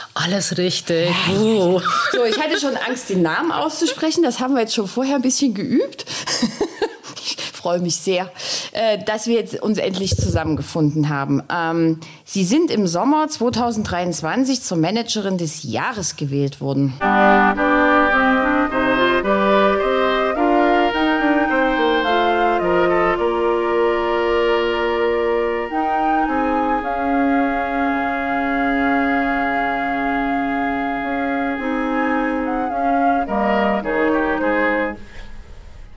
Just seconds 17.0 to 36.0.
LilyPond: <<
  \new Staff \with { instrumentName = "flute" } { \time 4/4 \tempo 4 = 107 g'4 d''4 dis''2 | d''4 dis''4 f''4 g''4~ | g''4 f''4 dis''4 d''4~ | d''2.~ d''8 g''8~ |
g''8 gis''4 f''2~ f''8~ | f''1~ | f''2 gis''4. fis''8 | f''4 dis''4 cis''4 c''4 | }
  \new Staff \with { instrumentName = "oboe" } { \time 4/4 d'4 g'2 c''4 | b'4 c''4 ais'2 | c''2 ais'8 a'8 ais'4~ | ais'1~ |
ais'8 gis'2.~ gis'8~ | gis'1~ | gis'1~ | gis'4 ais'4 gis'8 g'8 gis'4 | }
  \new Staff \with { instrumentName = "clarinet" } { \time 4/4 b4 d'4 c'8 d'8 dis'8 f'8 | g'2 f'4 dis'4~ | dis'4 f'2.~ | f'2.~ f'8 dis'8~ |
dis'4. cis'2~ cis'8~ | cis'1~ | cis'2 dis'2 | cis'4 ais4 dis'2 | }
  \new Staff \with { instrumentName = "bassoon" } { \time 4/4 g4 b4 c'4 c4 | g4 c'4 d'4 dis'8 d'8 | c'8 ais8 a4 f4 ais4~ | ais2.~ ais8 dis'8~ |
dis'8 c'4 cis'2 cis8~ | cis1~ | cis4 cis'4 c'2 | cis'4 g4 dis4 gis4 | }
>>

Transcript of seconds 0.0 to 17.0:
Alles richtig. Uh. So, ich hatte schon Angst, den Namen auszusprechen. Das haben wir jetzt schon vorher ein bisschen geübt. Ich freue mich sehr, äh, dass wir jetzt uns endlich zusammengefunden haben. Ähm, Sie sind im Sommer 2023 zur Managerin des Jahres gewählt worden.